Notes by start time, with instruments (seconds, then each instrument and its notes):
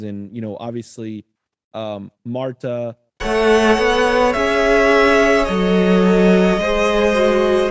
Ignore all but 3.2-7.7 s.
3.20 cello A3, viola A4, violin C#5 F#5
3.78 cello B3
4.32 cello C#4, viola G#4, violin E5
5.44 cello F#3, viola A4, violin D#5
6.57 cello G#3, viola G#4, violin C5
7.14 viola F#4